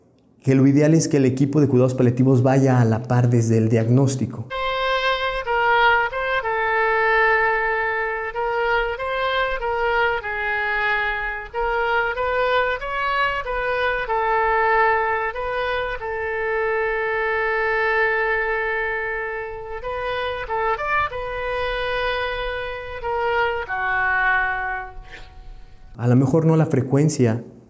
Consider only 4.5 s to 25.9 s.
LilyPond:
\new Staff \with { instrumentName = "oboe" } { \time 4/4 \tempo 4 = 94 c''4. ais'4 c''8 a'4~ | a'2 ais'4 c''4 | ais'4 gis'2 ais'4 | b'4 cis''4 b'4 a'4~ |
a'4 b'4 a'2~ | a'1 | b'4 a'8 d''8 b'2~ | b'4 ais'4 fis'2 | }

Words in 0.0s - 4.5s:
que lo ideal es que el equipo de cuidados paliativos vaya a la par desde el diagnóstico.